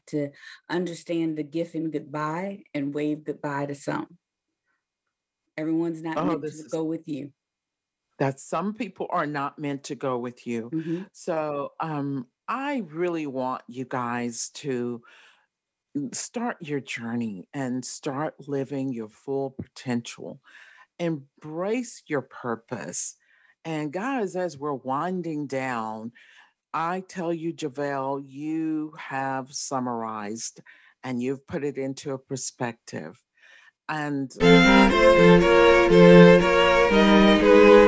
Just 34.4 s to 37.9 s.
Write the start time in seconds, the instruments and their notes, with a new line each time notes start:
34.40 cello F3, viola C4, violin A4 F5
34.64 cello G3, violin A#4
34.88 cello A3, viola F4, violin C5
35.16 cello F3, violin A4
35.39 cello A#3, violin A#4 C#5
35.89 cello F3, violin A4 C5
36.39 cello A#3, violin A#4 C#5
36.89 cello G3, viola D#4, violin D#5
37.40 cello G#3, violin G#4 B4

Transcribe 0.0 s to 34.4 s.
to understand the gift and goodbye and wave goodbye to some. Everyone's not Oh, meant to is- go with you. That some people are not meant to go with you. Mhm. So um, I really want you guys to start your journey and start living your full potential. Embrace your purpose. And guys, as we're winding down, I tell you, Javelle, you have summarized and you've put it into a perspective. And